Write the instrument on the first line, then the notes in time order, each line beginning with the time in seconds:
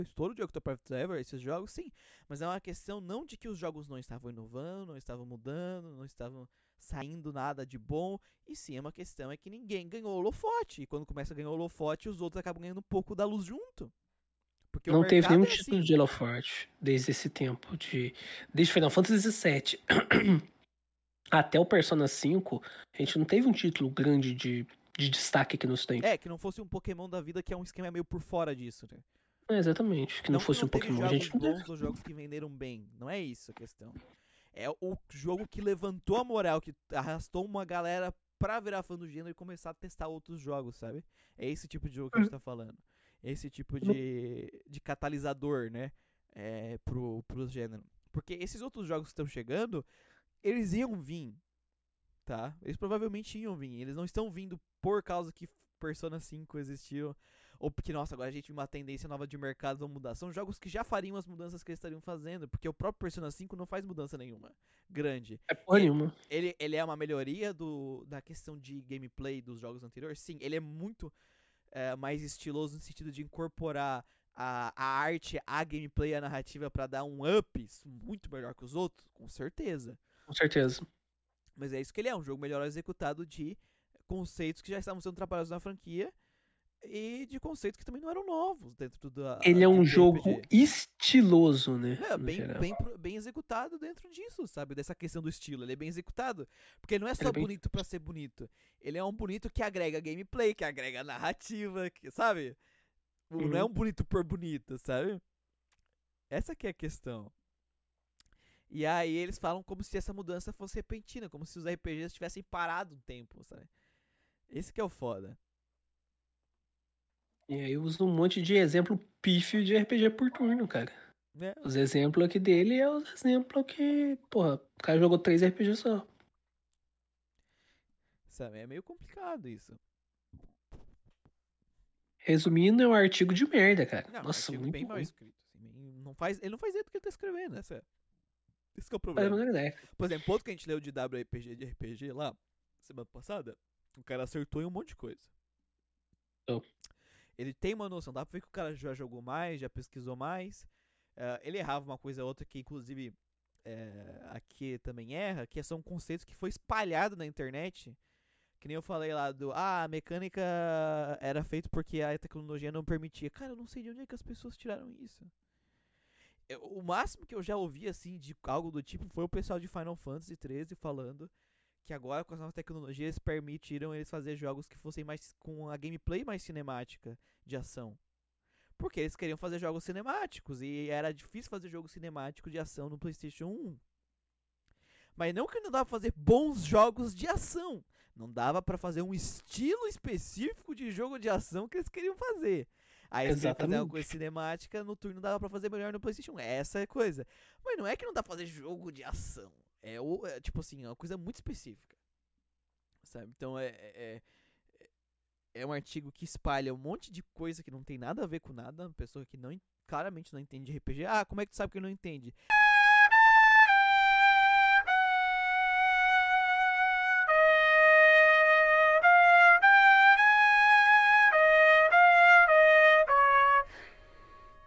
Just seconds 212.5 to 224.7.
trumpet
212.50 G#5
213.11 A5
213.67 G5
214.86 F#5
217.27 D#5
219.02 F5
219.61 G5
220.16 G#5
221.31 D#5
221.91 F5
222.47 D#5
223.08 C#5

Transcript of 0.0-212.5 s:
O estouro de Octopath Traveler, esses jogos, sim. Mas é uma questão não de que os jogos não estavam inovando, não estavam mudando, não estavam saindo nada de bom. E sim, é uma questão é que ninguém ganhou holofote. E quando começa a ganhar holofote, os outros acabam ganhando um pouco da luz junto. Porque Não teve nenhum é título assim. de Halo Forte desde esse tempo. De... Desde Final Fantasy VII até o Persona 5, a gente não teve um título grande de, de destaque aqui no ocidente. É, que não fosse um Pokémon da vida, que é um esquema meio por fora disso, né? É, exatamente. Que não, fosse um teve Pokémon. A jogos gente não bons ou jogos que venderam bem. Não é isso a questão. É o jogo que levantou a moral, que arrastou uma galera pra virar fã do gênero e começar a testar outros jogos, sabe? É esse tipo de jogo que a gente tá falando. Esse tipo de, de catalisador, né? É, pro, pro gênero. Porque esses outros jogos que estão chegando, eles iam vir, tá? Eles provavelmente iam vir. Eles não estão vindo por causa que Persona 5 existiu. Ou porque, nossa, agora a gente tem uma tendência nova de mercado, vamos mudar. São jogos que já fariam as mudanças que eles estariam fazendo. Porque o próprio Persona 5 não faz mudança nenhuma. Grande. É porra nenhuma. Ele, ele é uma melhoria do, da questão de gameplay dos jogos anteriores? Sim, ele é muito é, mais estiloso no sentido de incorporar a, a arte, a gameplay, a narrativa pra dar um up muito melhor que os outros, com certeza. Com certeza. Mas é isso que ele é, um jogo melhor executado de conceitos que já estavam sendo trabalhados na franquia e de conceitos que também não eram novos dentro da. Ele é um jogo RPG. estiloso, né? É, bem, bem, bem executado dentro disso, sabe? Dessa questão do estilo. Ele é bem executado. Porque ele não é só Ele é bem- bonito pra ser bonito. Ele é um bonito que agrega gameplay, que agrega narrativa, que, sabe? Não é Uhum. um bonito por bonito, sabe? Essa que é a questão. E aí eles falam como se essa mudança fosse repentina, como se os RPGs tivessem parado um tempo, sabe? Esse que é o foda. E aí usa um monte de exemplo pífio de RPG por turno, cara. Né? Os exemplos aqui dele é os exemplos que, porra, o cara jogou três RPG só. Sabe? É meio complicado isso. Resumindo, é um artigo de merda, cara. Não, Nossa, artigo muito bem mal escrito. assim. Não faz, ele não faz ideia do que ele tá escrevendo, essa é. Esse que é o problema. é ideia. Por exemplo, outro que a gente leu de WRPG de RPG lá, semana passada, o cara acertou em um monte de coisa. Oh. Ele tem uma noção, dá pra ver que o cara já jogou mais, já pesquisou mais. Eh, ele errava uma coisa ou outra que, inclusive, eh, aqui também erra, que são conceitos que foi espalhado na internet. Que nem eu falei lá do, ah, a mecânica era feito porque a tecnologia não permitia. Cara, eu não sei de onde é que as pessoas tiraram isso. Eu- o máximo que eu já ouvi, assim, de algo do tipo, foi o pessoal de Final Fantasy XIII falando que agora com as novas tecnologias permitiram eles fazer jogos que fossem mais com a gameplay mais cinemática de ação. Porque eles queriam fazer jogos cinemáticos e era difícil fazer jogo cinemático de ação no PlayStation 1. Mas não que não dava pra fazer bons jogos de ação. Não dava pra fazer um estilo específico de jogo de ação que eles queriam fazer. Aí eles queriam fazer uma Exatamente. coisa cinemática, no turno dava pra fazer melhor no PlayStation 1. Essa é a coisa. Mas não é que não dá pra fazer jogo de ação. É, é, tipo assim, é uma coisa muito específica. Sabe? Então é, é, é- é um artigo que espalha um monte de coisa que não tem nada a ver com nada. Uma pessoa que não en- claramente não entende de RPG. Ah, como é que tu sabe que ele não entende?